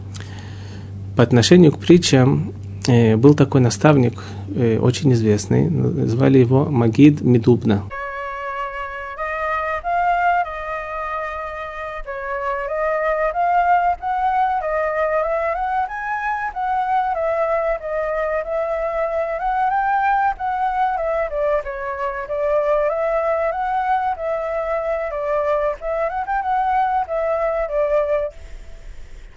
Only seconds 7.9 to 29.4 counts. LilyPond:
\new Staff \with { instrumentName = "flute" } { \time 4/4 \tempo 4 = 94 cis''2 dis''4 f''4 | dis''2~ dis''8 cis''4 dis''8~ | dis''8 f''4 fis''4 dis''4 e''8 | fis''8 gis''4 fis''4 e''4 dis''8~ |
dis''8 e''4. fis''8 g''4 fis''8~ | fis''8 e''8 d''8 cis''4 d''4 e''8~ | e''8 fis''4 e''4. d''4 | e''8 fis''16 g''16 fis''4 e''4 d''4 | }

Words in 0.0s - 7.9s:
По отношению к притчам э, был такой наставник, э, очень известный, звали его Магид Медубна.